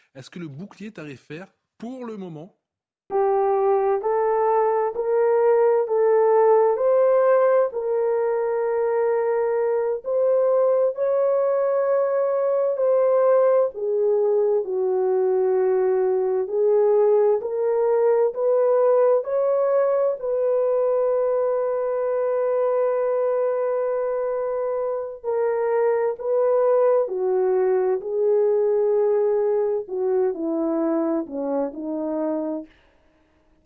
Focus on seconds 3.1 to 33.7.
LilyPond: \new Staff \with { instrumentName = "horn" } { \time 4/4 \tempo 4 = 65 g'4 a'4 ais'4 a'4 | c''4 ais'2~ ais'8 c''8~ | c''8 cis''2 c''4 gis'8~ | gis'8 fis'2 gis'4 ais'8~ |
ais'8 b'4 cis''4 b'4.~ | b'1 | ais'4 b'4 fis'4 gis'4~ | gis'4 fis'8 e'4 cis'8 dis'4 | }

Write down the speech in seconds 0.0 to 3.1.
est-ce que le bouclier tarifaire, pour le moment,